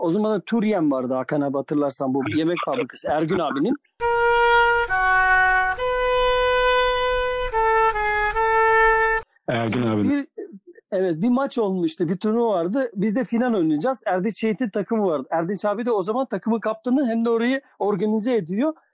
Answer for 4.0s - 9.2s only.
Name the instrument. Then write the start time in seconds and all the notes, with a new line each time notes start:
oboe
4.00 A#4
4.88 F#4
5.77 B4
7.52 A4
7.93 G#4
8.34 A4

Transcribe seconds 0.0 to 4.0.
O zaman da Turyen vardı Hakan abi hatırlarsan bu yemek fabrikası Ergün abinin.